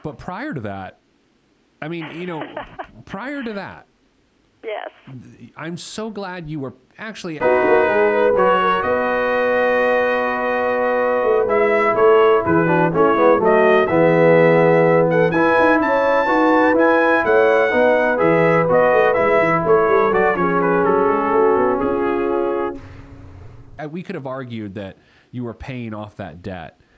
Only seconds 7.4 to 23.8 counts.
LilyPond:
<<
  \new Staff \with { instrumentName = "trumpet" } { \time 4/4 \tempo 4 = 125 b'2 cis''4 dis''4~ | dis''1~ | dis''8 e''4 cis''4 b'4 cis''8~ | cis''8 dis''4 e''2~ e''8 |
fis''8 gis''4 a''2 gis''8~ | gis''8 fis''2 e''4 dis''8~ | dis''8 e''4 cis''4 d''8 cis''8 b'8 | a'2 gis'2 | }
  \new Staff \with { instrumentName = "horn" } { \time 4/4 fis'4 gis'8 b'4 ais'8 b'4~ | b'1~ | b'4. a'4 gis'8 fis'8 e'8~ | e'8 fis'4 gis'2~ gis'8 |
a'8 b'4 cis''4 b'4.~ | b'8 cis''4 b'2~ b'8~ | b'4. a'4. gis'4~ | gis'4 fis'4 f'2 | }
  \new Staff \with { instrumentName = "trombone" } { \time 4/4 dis'2 fis'2~ | fis'1~ | fis'8 e'2~ e'8 d'8 cis'8 | b8 a4 b2~ b8~ |
b8 e'2 fis'4 e'8~ | e'4. dis'4 gis'4 fis'8~ | fis'8 e'2 fis'8 cis'4~ | cis'1 | }
  \new Staff \with { instrumentName = "tuba" } { \time 4/4 b8 ais8 gis4 fis4 b4~ | b1 | a8 gis4 a4 e4 a8 | gis8 fis4 e2~ e8~ |
e8 e'8 dis'8 cis'4 dis'4 e'8~ | e'8 a4 b4 e4 b8 | a8 gis8 e8 a8 g8 fis8 f4 | fis8 gis8 a8 b8 cis'2 | }
>>